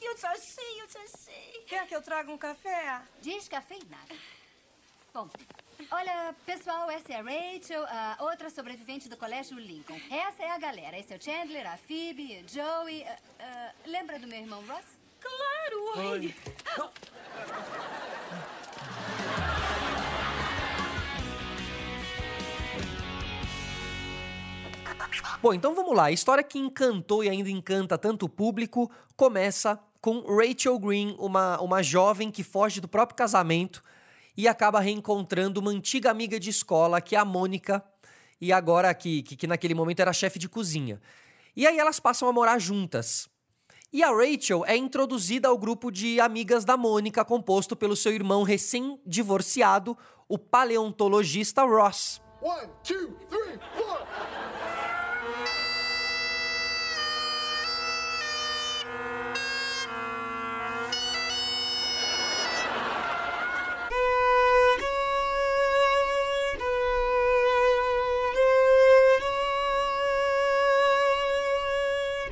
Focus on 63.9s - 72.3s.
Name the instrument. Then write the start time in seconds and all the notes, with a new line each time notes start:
violin
63.90 B4
64.79 C#5
66.59 B4
68.34 C5
69.20 C#5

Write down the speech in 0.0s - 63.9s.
Eu só sei, eu só sei. Quer que eu traga um café? Descafeinado. Bom, olha, pessoal, essa é a Rachel, a outra sobrevivente do Colégio Lincoln. Essa é a galera. Esse é o Chandler, a Phoebe, o Joey. Uh, uh, lembra do meu irmão Ross? Claro! Oi. Bom, então vamos lá. A história que encantou e ainda encanta tanto o público começa com Rachel Green, uma, uma jovem que foge do próprio casamento e acaba reencontrando uma antiga amiga de escola, que é a Mônica, e agora que, que, que naquele momento era chefe de cozinha. E aí elas passam a morar juntas. E a Rachel é introduzida ao grupo de amigas da Mônica, composto pelo seu irmão recém-divorciado, o paleontologista Ross. One, two, three, four.